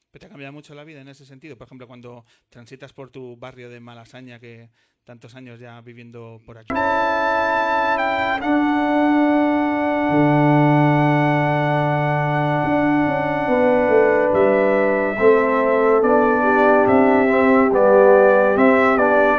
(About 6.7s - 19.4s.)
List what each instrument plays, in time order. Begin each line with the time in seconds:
6.70 tuba C#4, trombone E4, horn A4, trumpet A5
7.97 trumpet G5
8.40 trombone D4, tuba D4, trumpet F#5
10.09 tuba D3
12.63 tuba D4
13.06 tuba C#4
13.47 tuba B3, horn B4
13.88 tuba A3
14.33 tuba G3, trumpet E5
15.17 tuba A3, trombone C4, horn A4
16.02 tuba B3, trombone D4, trumpet D5
16.42 horn G4
16.86 tuba C4, trumpet E5
17.27 trombone C4
17.71 tuba G3, trombone B3, trumpet D5
18.55 trombone C4, tuba C4, trumpet E5
18.96 tuba B3, trombone D4, trumpet D5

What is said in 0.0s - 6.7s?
¿Pero te ha cambiado mucho la vida en ese sentido? Por ejemplo, cuando transitas por tu barrio de Malasaña, que tantos años ya viviendo por aquí.